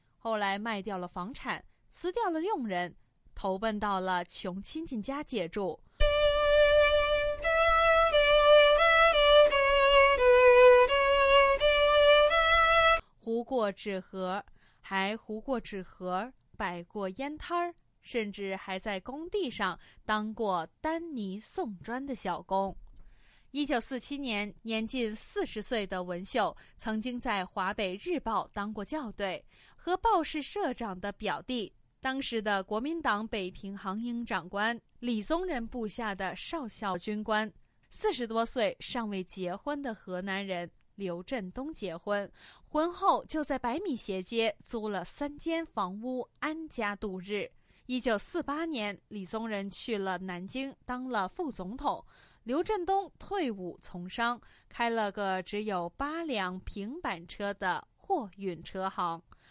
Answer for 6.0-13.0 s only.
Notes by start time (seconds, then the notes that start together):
6.00 D5
7.43 E5
8.12 D5
8.78 E5
9.12 D5
9.50 C#5
10.17 B4
10.87 C#5
11.60 D5
12.29 E5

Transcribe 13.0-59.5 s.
糊过纸盒，还糊过纸盒，摆过烟摊儿，甚至还在工地上当过丹泥送砖的小工。一九四七年，年近四十岁的文秀曾经在华北日报当过校对，和报社社长的表弟，当时的国民党北平航营长官李宗仁部下的少校军官，四十多岁尚未结婚的河南人。刘振东结婚，婚后就在百米斜街租了三间房屋安家度日。一九四八年，李宗仁去了南京当了副总统，刘振东退伍从商，开了个只有八辆平板车的货运车行。